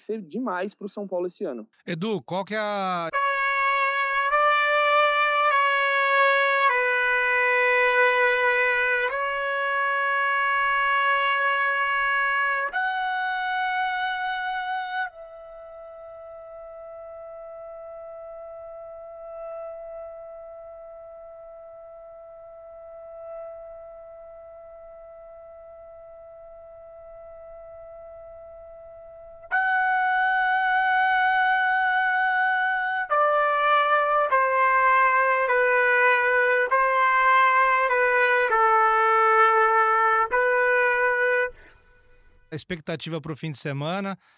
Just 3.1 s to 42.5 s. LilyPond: \new Staff \with { instrumentName = "trumpet" } { \time 4/4 \tempo 4 = 50 cis''4 d''4 cis''4 b'4~ | b'4 cis''2. | fis''2 e''2~ | e''1~ |
e''1~ | e''2 fis''2~ | fis''4 d''4 c''4 b'4 | c''4 b'8 a'4. b'4 | }